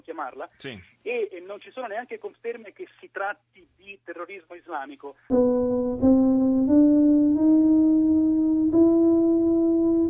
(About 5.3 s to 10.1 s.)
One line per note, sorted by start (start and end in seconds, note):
5.30 5.98 B3
6.01 6.67 C4
6.67 7.35 D4
7.35 8.71 D#4
8.72 10.08 E4